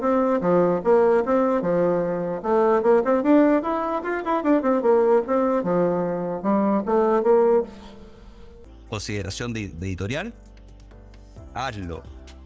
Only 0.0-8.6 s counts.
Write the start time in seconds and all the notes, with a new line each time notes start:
0.00 C4
0.41 F3
0.84 A#3
1.25 C4
1.61 F3
2.42 A3
2.82 A#3
3.04 C4
3.23 D4
3.62 E4
4.03 F4
4.25 E4
4.43 D4
4.62 C4
4.81 A#3
5.27 C4
5.63 F3
6.42 G3
6.85 A3
7.22 A#3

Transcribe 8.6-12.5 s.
consideración de, de editorial, hazlo.